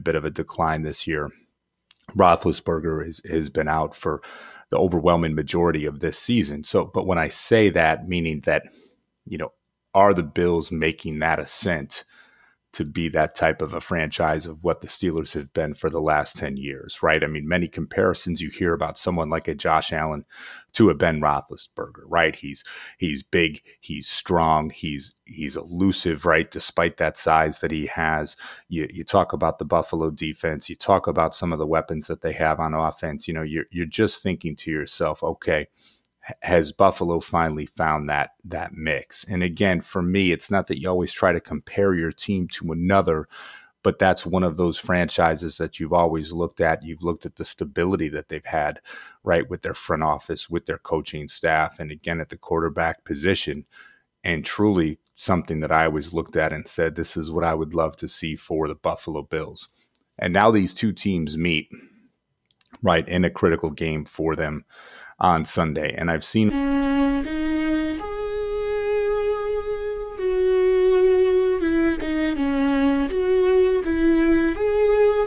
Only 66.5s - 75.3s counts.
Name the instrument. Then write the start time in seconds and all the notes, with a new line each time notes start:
viola
66.50 C#4
67.24 D#4
67.99 G#4
70.18 F#4
71.61 E4
72.01 D#4
72.36 C#4
73.09 F#4
73.84 E4
74.55 G#4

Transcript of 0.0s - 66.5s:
bit of a decline this year. Roethlisberger is, has been out for the overwhelming majority of this season. So, but when I say that, meaning that, you know, are the Bills making that ascent to be that type of a franchise of what the Steelers have been for the last 10 years, right? I mean, many comparisons you hear about someone like a Josh Allen to a Ben Roethlisberger, right? He's he's big, he's strong, he's he's elusive, right? Despite that size that he has. You, you talk about the Buffalo defense, you talk about some of the weapons that they have on offense, you know, you're you're just thinking to yourself, okay, has Buffalo finally found that that mix? And again, for me, it's not that you always try to compare your team to another, but that's one of those franchises that you've always looked at. You've looked at the stability that they've had, right, with their front office, with their coaching staff, and again at the quarterback position. And truly something that I always looked at and said, this is what I would love to see for the Buffalo Bills. And now these two teams meet, right, in a critical game for them on Sunday. And I've seen